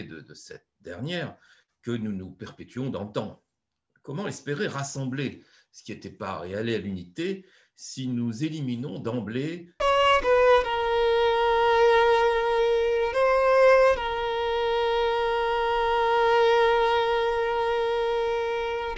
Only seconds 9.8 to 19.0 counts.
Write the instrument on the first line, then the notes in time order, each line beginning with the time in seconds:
violin
9.80 C#5
10.23 B4
10.63 A#4
13.13 C5
13.96 A#4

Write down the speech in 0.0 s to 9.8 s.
de, de, cette dernière que nous nous perpétuons dans le temps. Comment espérer rassembler ce qui était part et aller à l'unité si nous éliminons d'emblée